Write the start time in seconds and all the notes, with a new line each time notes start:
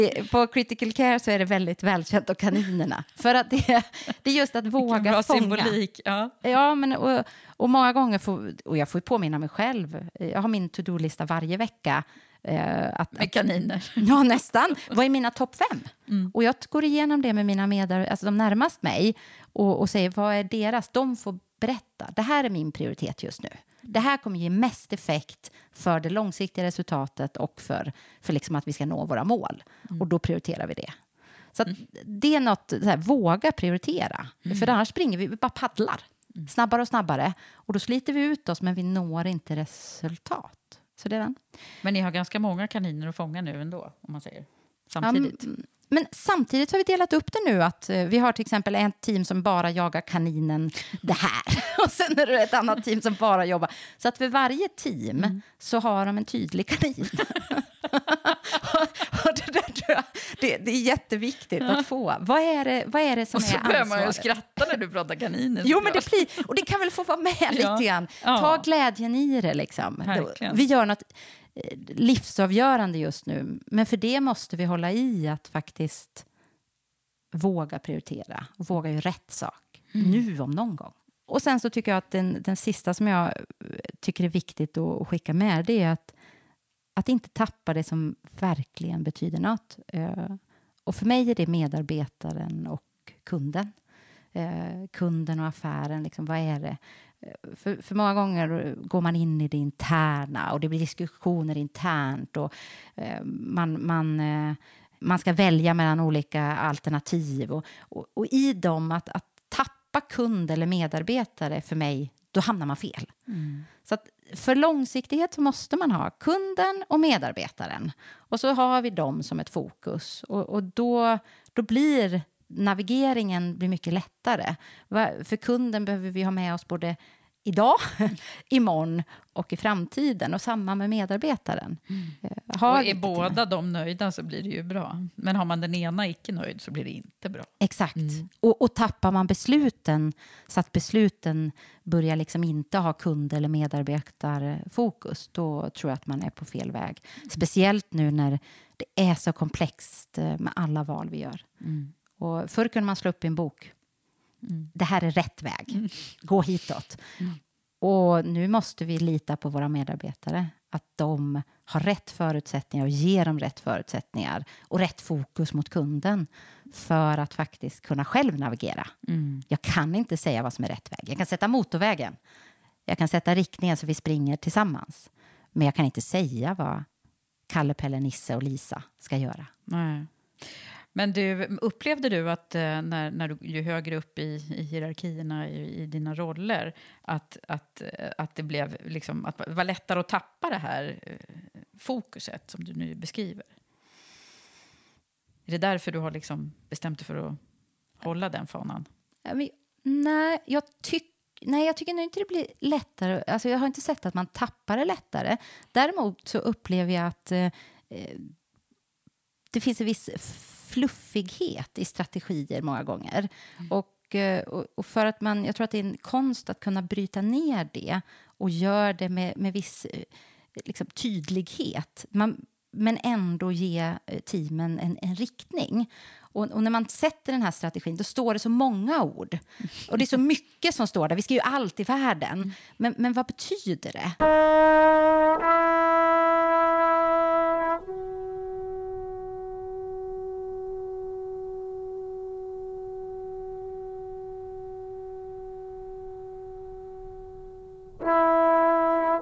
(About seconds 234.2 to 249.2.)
234.20 D#4
235.40 E4
237.80 F#4
248.01 E4